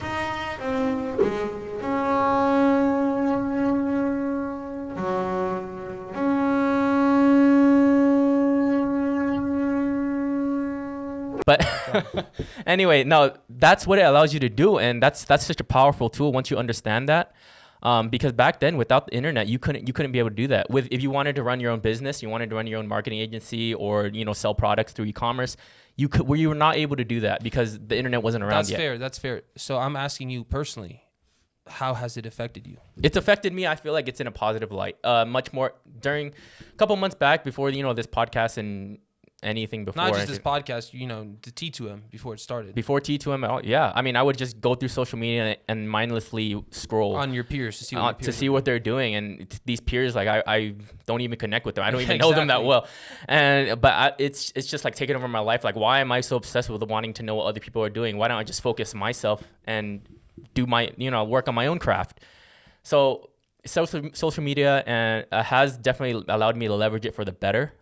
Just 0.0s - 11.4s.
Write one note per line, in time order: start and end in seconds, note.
0.00 0.59 D#4
0.59 1.19 C4
1.21 1.81 G#3
1.81 4.96 C#4
4.96 6.14 F#3
6.14 11.39 C#4